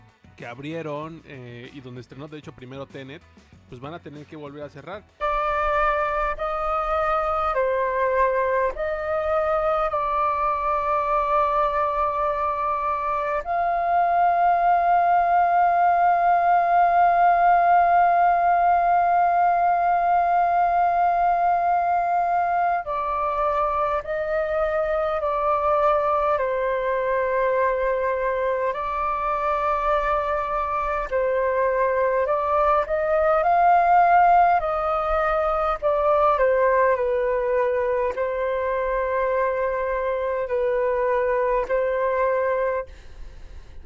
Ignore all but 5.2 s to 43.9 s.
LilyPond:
\new Staff \with { instrumentName = "flute" } { \time 4/4 \tempo 4 = 51 d''4 dis''4 c''4 dis''4 | d''2. f''4~ | f''1~ | f''2. d''4 |
dis''4 d''4 c''2 | d''2 c''4 d''8 dis''8 | f''4 dis''4 d''8 c''8 b'4 | c''2 b'4 c''4 | }